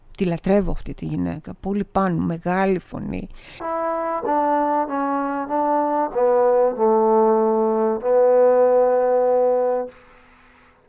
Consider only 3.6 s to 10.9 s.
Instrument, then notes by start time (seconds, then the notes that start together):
trombone
3.60 E4
4.25 D4
4.87 C#4
5.47 D4
6.13 B3
6.75 A3
8.00 B3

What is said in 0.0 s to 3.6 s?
τη λατρεύω αυτή τη γυναίκα Πόλη Πάνου, μεγάλη φωνή.